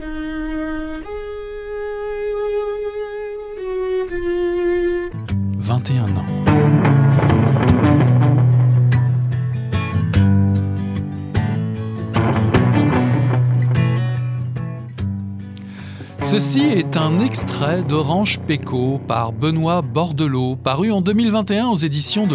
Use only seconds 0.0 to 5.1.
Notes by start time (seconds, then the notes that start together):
0.00 D#4
1.04 G#4
3.57 F#4
4.09 F4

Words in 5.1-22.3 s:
21 ans. Ceci est un extrait d'Orange Péco par Benoît Bordelot, paru en 2021 aux éditions de